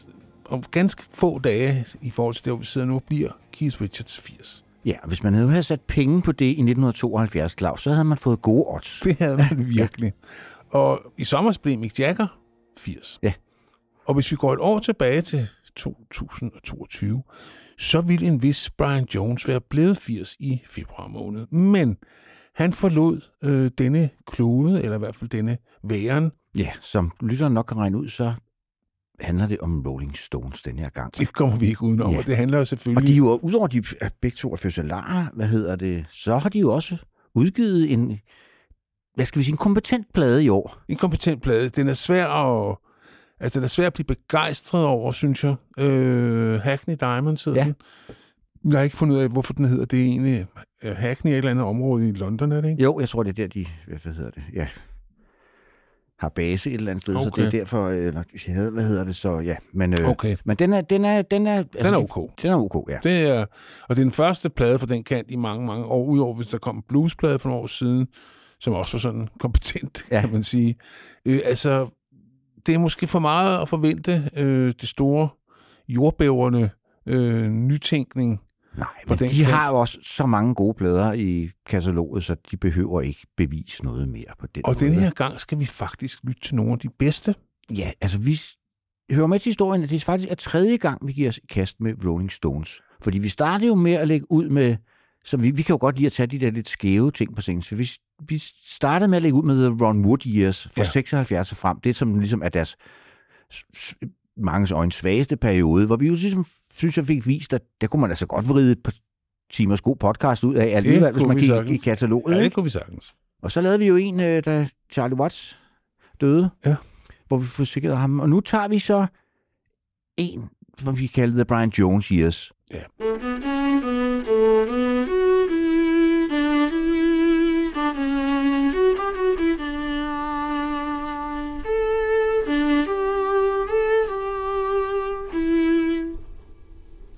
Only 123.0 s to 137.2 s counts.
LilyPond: \new Staff \with { instrumentName = "viola" } { \time 4/4 \tempo 4 = 146 a8 b8 cis'4 b4 a4 | b4 fis'4 e'2 | d'4 e'2~ e'8 d'8 | cis'2 fis'8 g'8 fis'8 e'8 |
d'1~ | d'4 a'2 d'4 | g'2 a'4 g'4~ | g'2 e'2 | }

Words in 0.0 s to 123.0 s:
om ganske få dage i forhold til det, hvor vi sidder nu, bliver Keith Richards 80. Ja, hvis man havde sat penge på det i 1972, Claus, så havde man fået gode odds. Det havde man virkelig. Og i sommer blev Mick Jagger 80. Ja. Og hvis vi går et år tilbage til 2022, så ville en vis Brian Jones være blevet 80 i februar måned. Men han forlod øh, denne klode, eller i hvert fald denne væren. Ja, som lytteren nok kan regne ud, så handler det om Rolling Stones den her gang. Det kommer vi ikke udenom, Ja. og det handler jo Og selvfølgelig... de er jo, udover de begge to er fødselare, hvad hedder det, så har de jo også udgivet en, hvad skal vi sige, en kompetent plade i år. en kompetent plade. Den er svær at, altså, den er svær at blive begejstret over, synes jeg. Øh, Hackney Diamonds hedder Ja. den. Jeg har ikke fundet ud af, hvorfor den hedder. Det egentlig øh, Hackney er et eller andet område i London, er det ikke? Jo, jeg tror, det er der, de, hvad hedder det, ja, har base et eller andet sted, okay. så det er derfor, eller, jeg havde- hvad hedder det, så ja, men, øh, Okay, men den er, den er, den er, altså, den er ok. Den er ok, ja. Det er, og det er den første plade for den kant i mange, mange år, udover hvis der kom en bluesplade for nogle år siden, som også var sådan kompetent. Ja. kan man sige. Øh, altså, det er måske for meget at forvente øh, det store jordbæverne øh, nytænkning. Nej, men de kan- har jo også så mange gode plader i kataloget, så de behøver ikke bevise noget mere på den Og måde. denne her gang skal vi faktisk lytte til nogle af de bedste. Ja, altså vi hører med til historien, at det faktisk er tredje gang, vi giver os i kast med Rolling Stones. Fordi vi startede jo med at lægge ud med, så vi, vi kan jo godt lide at tage de der lidt skæve ting på scenen. Så vi, vi startede med at lægge ud med The Ron Wood Years fra Ja. ja. 76 og frem. Det som ligesom er deres manges øjne svageste periode, hvor vi jo ligesom, synes jeg, fik vist, at der kunne man altså godt vride et par timers god podcast ud af alligevel, hvis man gik i kataloget. Ja, ikke? det kunne vi sagtens. Og så lavede vi jo en, øh, da Charlie Watts døde, Ja. hvor vi forsikrede ham. Og nu tager vi så en, som vi kalder The Brian Jones Years.